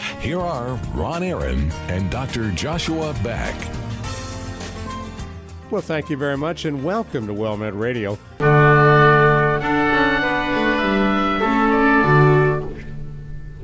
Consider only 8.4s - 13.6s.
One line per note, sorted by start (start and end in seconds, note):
8.40 9.60 D3
8.40 9.60 A3
8.40 9.61 F#4
8.40 9.60 D5
9.60 9.90 D4
9.60 11.42 D4
9.60 10.21 A4
9.60 10.78 F#5
9.92 10.22 C#4
10.21 10.52 B3
10.21 11.40 B4
10.54 10.80 A3
10.78 11.40 G3
10.78 11.68 E5
11.40 12.02 A3
11.40 12.04 C#4
11.40 12.60 A4
11.71 12.61 D5
12.03 12.63 D3
12.03 12.64 F#4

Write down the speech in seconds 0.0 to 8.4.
Here are Ron Aaron and Dr. Joshua Beck. Well, thank you very much and welcome to WellMed Radio.